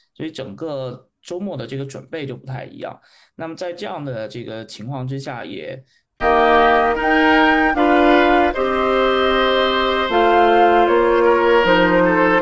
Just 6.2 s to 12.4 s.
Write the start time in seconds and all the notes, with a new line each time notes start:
6.20 D#3 A#3 G4 D#5
6.95 D#4 A#4
7.01 G5
7.74 D4 F4 B4 F5
8.53 C4 G4 C5 D#5
10.09 A3 F4 F5
10.87 A#3 C#5
11.24 A#4
11.63 F3 D#4 C5
12.04 A4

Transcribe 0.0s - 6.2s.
所以整个周末的这个准备就不太一样。那么在这样的这个情况之下，也